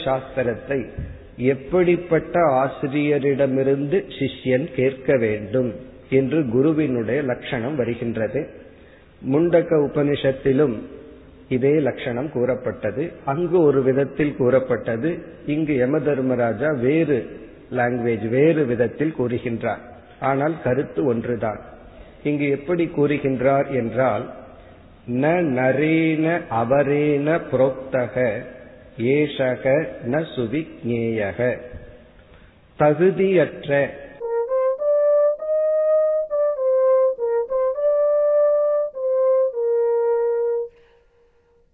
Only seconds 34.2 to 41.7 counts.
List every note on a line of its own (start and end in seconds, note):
34.20 34.48 A#4
34.48 34.77 C5
34.78 35.37 D5
35.39 36.28 D#5
36.29 36.56 D5
36.56 37.16 C5
37.18 37.47 A#4
37.48 37.74 C5
37.74 38.93 D5
38.93 39.52 C5
39.52 40.71 A#4